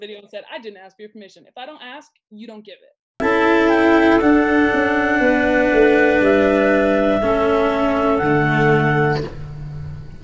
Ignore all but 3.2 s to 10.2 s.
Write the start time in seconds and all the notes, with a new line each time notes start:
3.20 C#4 E4 A4 A5
3.69 G5
4.20 D4 F#5
4.73 C#4
5.19 B3 B4
5.72 A3
6.20 G3 E5
7.20 A3 C#4 A4
8.17 D3 A3 F#5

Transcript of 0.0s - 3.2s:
a video and said, I didn't ask for your permission. If I don't ask, you don't give it.